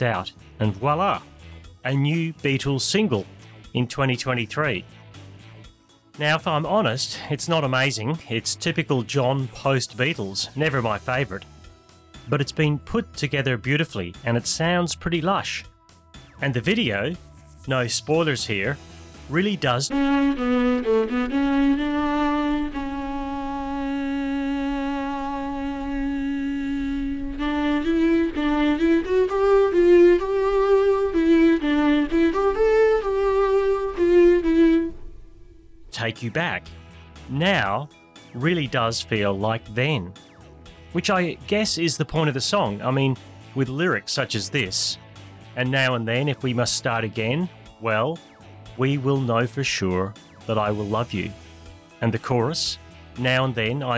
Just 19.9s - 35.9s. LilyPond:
\new Staff \with { instrumentName = "viola" } { \time 4/4 \tempo 4 = 128 cis'4 b4 a8 b8 cis'4 | d'2 cis'2~ | cis'1~ | cis'1 |
d'4 e'4 d'4 e'8 fis'8 | g'4 f'4 g'2 | e'4 d'4 e'8 g'8 a'4 | g'2 f'4 e'4 | }